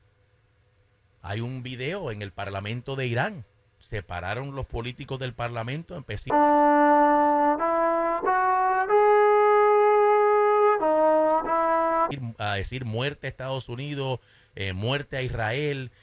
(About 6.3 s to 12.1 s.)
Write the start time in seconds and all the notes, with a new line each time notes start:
6.30 D4
7.58 E4
8.25 F#4
8.88 G#4
10.79 D#4
11.45 E4